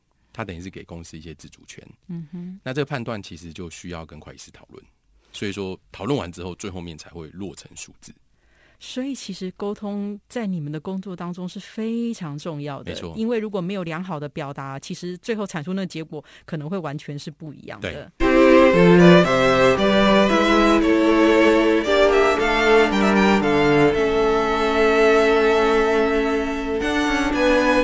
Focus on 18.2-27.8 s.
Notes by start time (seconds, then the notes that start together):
18.20 C4 E4 G4 C5
18.72 F3 F4 A4
18.97 B4 D5
19.23 C3 G4 C5 E5
19.77 G3 B4 D5
20.28 G#3 E4 E5
20.81 A3 A4 C#5
21.83 A#3 D4 G4 D5
22.12 E5
22.37 A3 A4 F5
22.90 G3 A#4 G5
23.01 E5
23.15 G5
23.40 D3 A4 F5
23.93 A3 C#4 E5
26.80 D4 F#5
27.07 C#4
27.33 B3 B4 G#5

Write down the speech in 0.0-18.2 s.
它等于是给公司一些自主权。嗯哼，那这个判断其实就需要跟会计师讨论。所以说讨论完之后，最后面才会落成数字。所以，其实沟通在你们的工作当中是非常重要的。没错，因为如果没有良好的表达，其实最后产出那个结果可能会完全是不一样的。